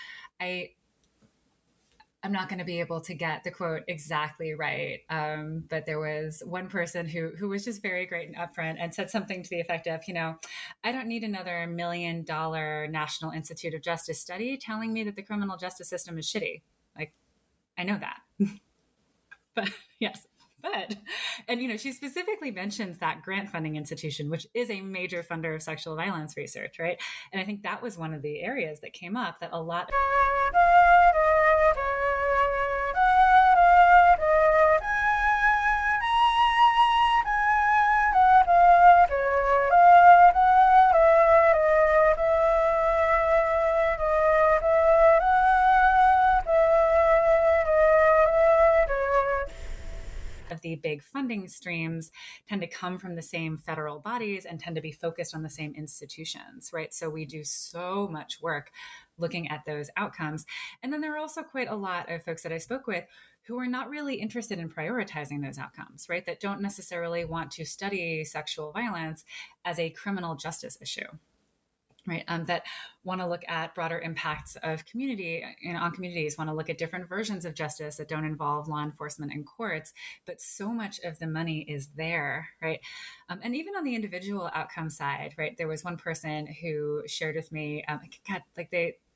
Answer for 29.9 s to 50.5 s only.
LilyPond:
\new Staff \with { instrumentName = "flute" } { \time 4/4 \tempo 4 = 98 cis''4 f''4 dis''4 cis''4~ | cis''4 fis''4 f''4 dis''4 | gis''2 ais''2 | gis''4. fis''8 f''4 cis''4 |
f''4 fis''4 e''4 dis''4 | e''2. dis''4 | e''4 fis''2 e''4~ | e''4 dis''4 e''4 cis''4 | }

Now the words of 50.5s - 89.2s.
of the big funding streams tend to come from the same federal bodies and tend to be focused on the same institutions right? So we do so much work looking at those outcomes. And then there are also quite a lot of folks that i spoke with who are not really interested in prioritizing those outcomes, right? That don't necessarily want to study sexual violence as a criminal justice issue. Right, um, that want to look at broader impacts of community know, on communities, want to look at different versions of justice that don't involve law enforcement and courts. But so much of the money is there, right? Um, and even on the individual outcome side, right? There was one person who shared with me, um, God, like they